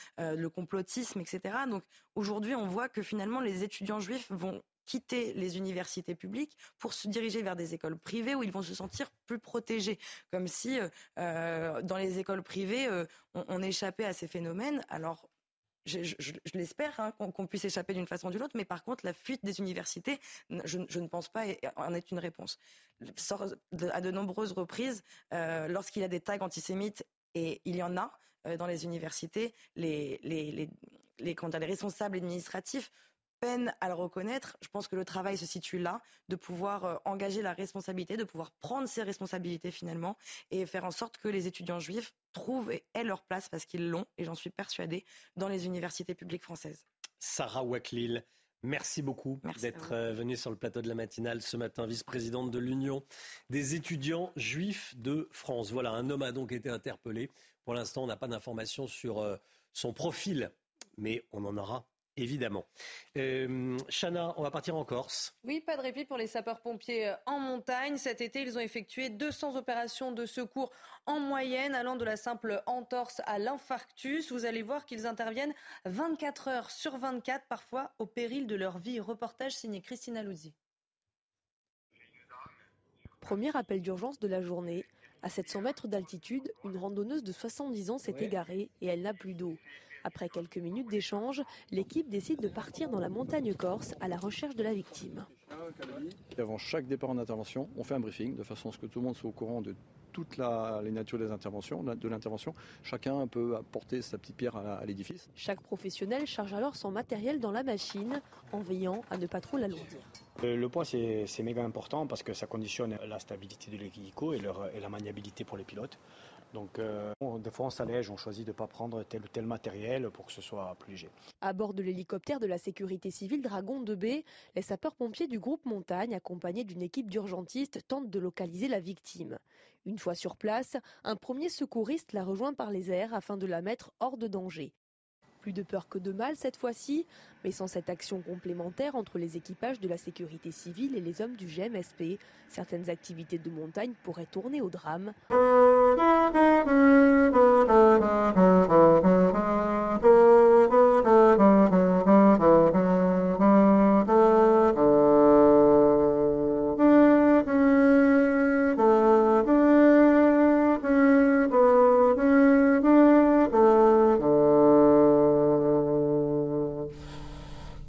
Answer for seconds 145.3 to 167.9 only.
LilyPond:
\new Staff \with { instrumentName = "bassoon" } { \time 4/4 \tempo 4 = 89 b4 e'8 dis'8 cis'4 b8 a8 | gis8 fis8 e8 fis8 gis4 ais4 | b8 a8 g8 fis8 g8 e8 fis4 | g4 a4 d2~ |
d4 d'4 cis'2 | a4 d'2 cis'4 | b4 cis'4 d'4 a4 | d1 | }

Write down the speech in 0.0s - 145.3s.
le complotisme, etc. Donc aujourd'hui, on voit que finalement les étudiants juifs vont quitter les universités publiques pour se diriger vers des écoles privées où ils vont se sentir plus protégés, comme si euh, euh, dans les écoles privées euh, on, échappait à ces phénomènes. Alors je, l'espère hein, qu'on puisse échapper d'une façon ou d'une autre, mais par contre, la fuite des universités, je, ne pense pas en est une réponse. à de nombreuses reprises, lorsqu'il y a des tags antisémites, et il y en a dans les universités, les, les, les, les responsables administratifs peine à le reconnaître. Je pense que le travail se situe là, de pouvoir euh, engager la responsabilité, de pouvoir prendre ses responsabilités finalement et faire en sorte que les étudiants juifs trouvent et aient leur place, parce qu'ils l'ont, et j'en suis persuadée, dans les universités publiques françaises. Sarah Waklil, Merci beaucoup d'être euh, venue sur le plateau de la matinale ce matin, vice-présidente de l'Union des étudiants juifs de France. Voilà, un homme a donc été interpellé. Pour l'instant, on n'a pas d'informations sur euh, son profil, mais on en aura Évidemment. Euh, Chana, on va partir en Corse. Oui, pas de répit pour les sapeurs-pompiers euh, en montagne. Cet été, ils ont effectué 200 opérations de secours en moyenne, allant de la simple entorse à l'infarctus. Vous allez voir qu'ils interviennent 24 heures sur 24, parfois au péril de leur vie. Reportage signé Christina Luzzi. Premier appel d'urgence de la journée. À 700 mètres d'altitude, une randonneuse de 70 ans s'est égarée et elle n'a plus d'eau. Après quelques minutes d'échange, l'équipe décide de partir dans la montagne corse à la recherche de la victime. Avant chaque départ en intervention, on fait un briefing de façon à ce que tout le monde soit au courant de toute la, les natures des interventions, de l'intervention. Chacun peut apporter sa petite pierre à, l'édifice. Chaque professionnel charge alors son matériel dans la machine en veillant à ne pas trop l'alourdir. Euh, le poids, c'est méga important parce que ça conditionne la stabilité de l'hélico et, et la maniabilité pour les pilotes. Donc, euh, des fois, on s'allège, on choisit de ne pas prendre tel ou tel matériel pour que ce soit plus léger. À bord de l'hélicoptère de la sécurité civile Dragon 2B, les sapeurs-pompiers du groupe Montagne, accompagnés d'une équipe d'urgentistes, tentent de localiser la victime. Une fois sur place, un premier secouriste la rejoint par les airs afin de la mettre hors de danger. Plus de peur que de mal cette fois-ci, mais sans cette action complémentaire entre les équipages de la sécurité civile et les hommes du GMSP, certaines activités de montagne pourraient tourner au drame.